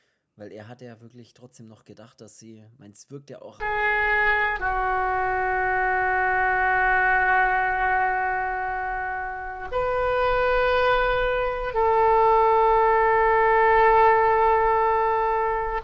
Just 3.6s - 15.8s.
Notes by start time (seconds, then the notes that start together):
3.60 G#4
4.59 F#4
9.71 B4
11.74 A4